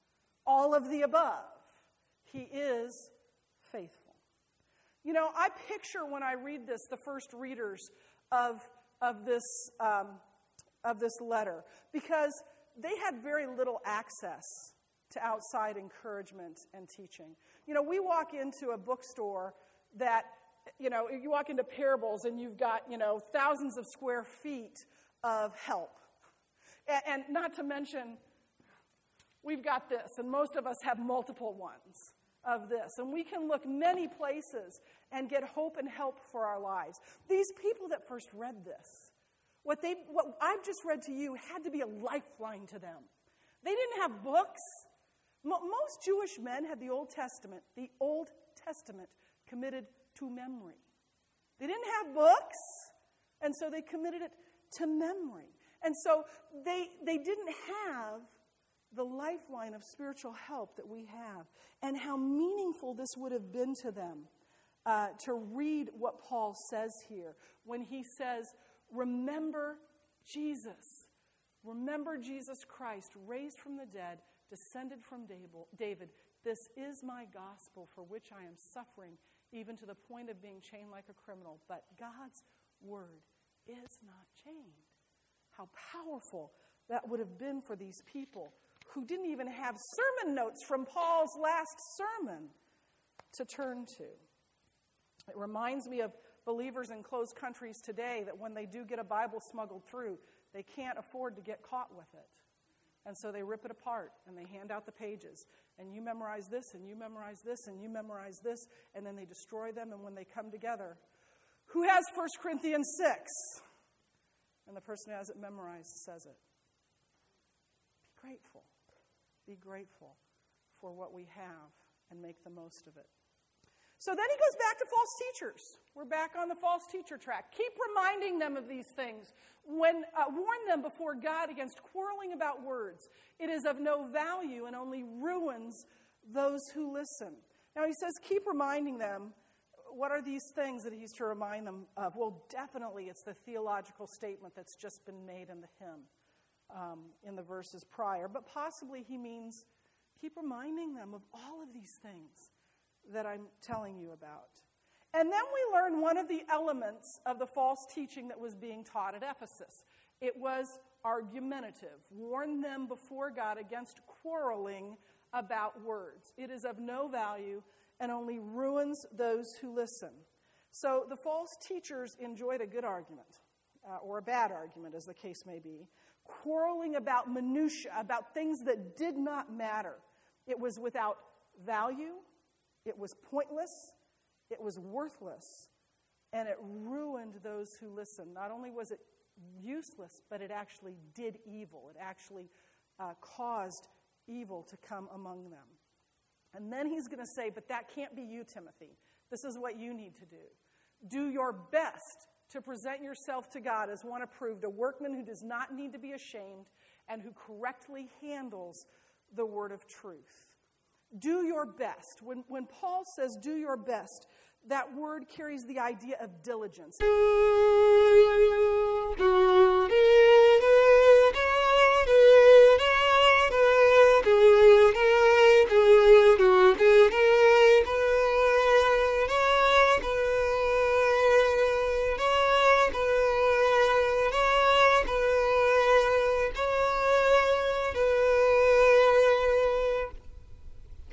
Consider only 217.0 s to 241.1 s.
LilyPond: \new Staff \with { instrumentName = "violin" } { \time 4/4 \tempo 4 = 83 gis'2. fis'4 | ais'4 b'4 cis''4 b'4 | cis''4 b'4 gis'4 ais'4 | gis'4 fis'8 gis'8 ais'4 b'4~ |
b'4 cis''4 b'2~ | b'4 cis''4 b'2 | cis''4 b'2 cis''4~ | cis''4 b'2. | }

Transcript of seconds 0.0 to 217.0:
All of the above. He is faithful. You know, I picture when I read this, the first readers of, of, this, um, of this letter, because they had very little access to outside encouragement and teaching. You know, we walk into a bookstore that, you know, you walk into parables and you've got, you know, thousands of square feet of help. And, not to mention, we've got this, and most of us have multiple ones of this. And we can look many places and get hope and help for our lives. These people that first read this, what, they, what I've just read to you had to be a lifeline to them. They didn't have books. Most Jewish men had the Old Testament, the Old Testament committed to memory. They didn't have books, and so they committed it to memory. And so they, they didn't have the lifeline of spiritual help that we have, and how meaningful this would have been to them uh, to read what Paul says here when he says, Remember Jesus. Remember Jesus Christ, raised from the dead, descended from David. This is my gospel for which I am suffering, even to the point of being chained like a criminal. But God's word is not chained. How powerful that would have been for these people who didn't even have sermon notes from Paul's last sermon to turn to. It reminds me of believers in closed countries today that when they do get a Bible smuggled through, they can't afford to get caught with it. And so they rip it apart and they hand out the pages. And you memorize this, and you memorize this, and you memorize this, and then they destroy them. And when they come together, who has 1 Corinthians 6? And the person who has it memorized says it. Be grateful. Be grateful for what we have and make the most of it. So then he goes back to false teachers. We're back on the false teacher track. Keep reminding them of these things. When uh, warn them before God against quarreling about words. It is of no value and only ruins those who listen. Now he says, keep reminding them. What are these things that he's to remind them of? Well, definitely it's the theological statement that's just been made in the hymn um, in the verses prior. But possibly he means keep reminding them of all of these things that I'm telling you about. And then we learn one of the elements of the false teaching that was being taught at Ephesus. It was argumentative. Warn them before God against quarreling about words. It is of no value and only ruins those who listen. So the false teachers enjoyed a good argument, uh, or a bad argument, as the case may be, quarreling about minutiae, about things that did not matter. It was without value it was pointless, it was worthless, and it ruined those who listened. Not only was it useless, but it actually did evil. It actually uh, caused evil to come among them. And then he's going to say, But that can't be you, Timothy. This is what you need to do. Do your best to present yourself to God as one approved, a workman who does not need to be ashamed and who correctly handles the word of truth. Do your best. When, when Paul says do your best, that word carries the idea of diligence.